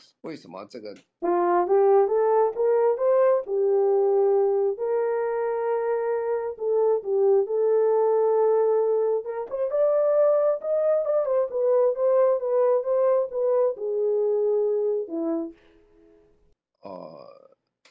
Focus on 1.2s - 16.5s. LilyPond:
\new Staff \with { instrumentName = "horn" } { \time 4/4 \tempo 4 = 134 f'4 g'4 a'4 ais'4 | c''4 g'2. | ais'1 | a'4 g'4 a'2~ |
a'2 ais'8 c''8 d''4~ | d''4 dis''4 d''8 c''8 b'4 | c''4 b'4 c''4 b'4 | gis'2. e'4 | }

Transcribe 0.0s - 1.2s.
为什么这个，